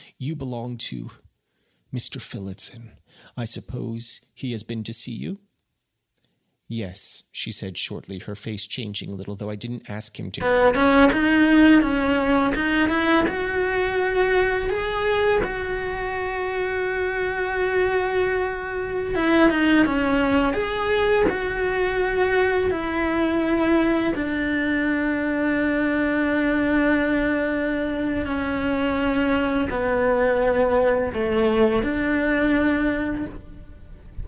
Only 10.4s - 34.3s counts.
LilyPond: \new Staff \with { instrumentName = "cello" } { \time 4/4 \tempo 4 = 84 b8 cis'8 dis'4 cis'4 dis'8 e'8 | fis'2 gis'4 fis'4~ | fis'1~ | fis'16 e'8 dis'8 cis'4 gis'4 fis'8.~ |
fis'4~ fis'16 e'2 d'8.~ | d'1~ | d'4 cis'2 b4~ | b4 a4 d'2 | }